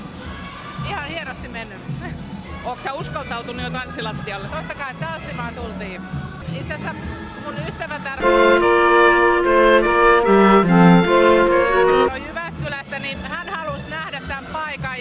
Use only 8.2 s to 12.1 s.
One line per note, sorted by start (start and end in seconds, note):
8.20 8.61 A3
8.20 10.23 F4
8.20 8.59 C5
8.20 8.60 F5
8.59 9.44 A#3
8.59 9.41 A#4
8.59 9.43 D5
9.43 9.85 A3
9.43 9.83 C5
9.43 9.81 C5
9.81 10.26 A#3
9.81 10.65 A#4
9.81 10.22 D5
10.23 10.63 G3
10.23 10.64 G4
10.23 10.65 E5
10.63 11.04 F3
10.63 11.03 C4
10.63 11.08 A4
10.63 11.50 F5
11.03 11.46 A3
11.03 11.65 F4
11.03 11.69 C5
11.46 11.87 A#3
11.46 11.86 C#5
11.68 12.08 F#4
11.68 12.08 A#4
11.86 12.08 C4
11.86 12.07 D#5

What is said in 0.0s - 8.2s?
ihan hienosti mennyt. Onko sä uskaltautunut jo tanssilattialle? Totta kai tanssimaan tultiin. Itse asiassa mun ystävätär